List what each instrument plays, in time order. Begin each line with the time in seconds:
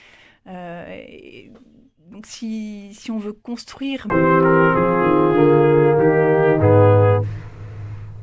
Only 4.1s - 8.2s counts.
4.10 tuba E3, trombone C4, horn G4, trumpet C5
4.44 trumpet A#4
4.73 tuba F3, horn F4, trumpet G#4
5.01 tuba D#3
5.32 tuba D3, trombone A#3
5.96 tuba D#3, horn D#4, trumpet G4
6.59 tuba G#2, trombone B3, trumpet G#4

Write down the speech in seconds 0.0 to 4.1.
Euh, et donc si, si on veut construire